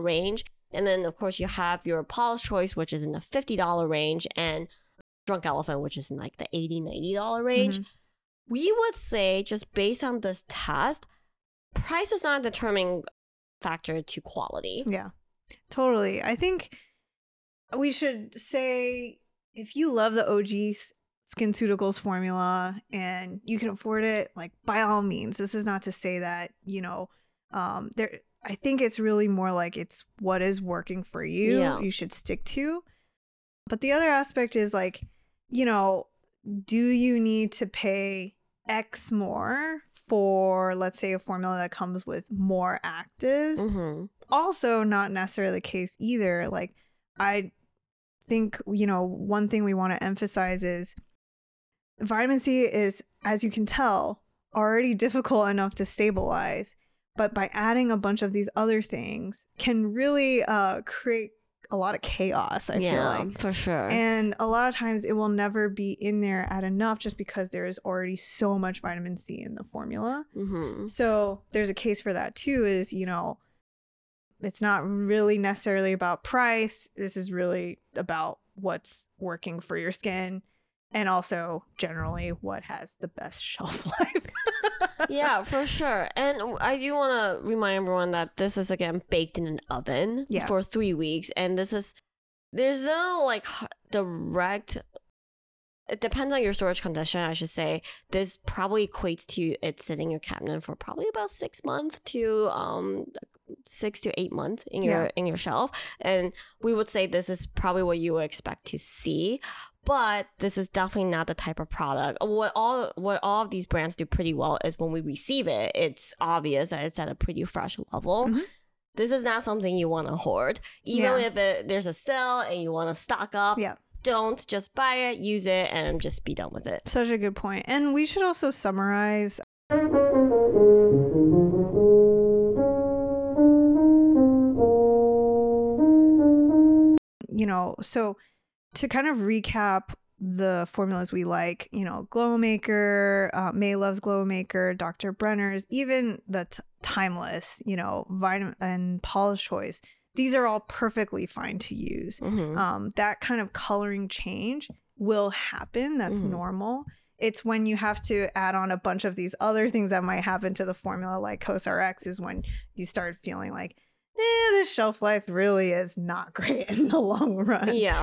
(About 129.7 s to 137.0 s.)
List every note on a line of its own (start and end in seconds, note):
129.70 129.88 D#4
129.92 130.12 C#4
130.12 130.30 C4
130.30 130.50 A#3
130.54 130.91 G#3
130.91 131.10 C#3
131.10 131.31 D#3
131.31 131.51 F3
131.52 131.72 F#3
131.74 132.55 G#3
132.56 133.35 C#4
133.35 133.74 D4
133.74 134.14 D#4
134.14 134.55 C4
134.58 135.78 A#3
135.78 136.18 D#4
136.18 136.48 D4
136.48 136.98 D#4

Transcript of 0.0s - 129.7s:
range. And then, of course, you have your Paul's Choice, which is in the $50 range, and Drunk Elephant, which is in like the $80, $90 range. Mhm. We would say, just based on this test, price is not a determining factor to quality. Yeah, totally. I think we should say if you love the OG SkinCeuticals formula and you can afford it, like by all means. This is not to say that you know, um, there. I think it's really more like it's what is working for you. Yeah. You should stick to. But the other aspect is like, you know, do you need to pay X more for, let's say, a formula that comes with more actives? hmm also not necessarily the case either. Like, I think, you know, one thing we want to emphasize is vitamin C is, as you can tell, already difficult enough to stabilize. But by adding a bunch of these other things, can really uh, create a lot of chaos. I yeah, feel like. for sure. And a lot of times it will never be in there at enough just because there is already so much vitamin C in the formula. hmm So there's a case for that too, is, you know, it's not really necessarily about price. This is really about what's working for your skin and also generally what has the best shelf life. yeah, for sure. And I do want to remind everyone that this is again baked in an oven Yeah. for three weeks, and this is there's no like direct. It depends on your storage condition, I should say. This probably equates to it sitting in your cabinet for probably about six months to um six to eight months in your Yeah. in your shelf, and we would say this is probably what you would expect to see but this is definitely not the type of product. What all what all of these brands do pretty well is when we receive it, it's obvious that it's at a pretty fresh level. Mhm. This is not something you want to hoard, even Yeah. if it, there's a sale and you want to stock up. Yeah. Don't just buy it, use it, and just be done with it. Such a good point. And we should also summarize,